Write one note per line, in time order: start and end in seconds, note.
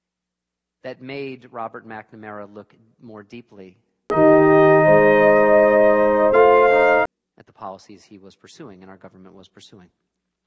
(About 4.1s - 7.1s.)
4.10 4.87 D#3
4.10 6.33 D#4
4.10 4.84 G4
4.10 6.32 D#5
4.84 6.31 G#3
4.84 7.06 C5
6.31 7.05 A3
6.31 6.70 F4
6.31 7.06 F5
6.70 7.06 D#4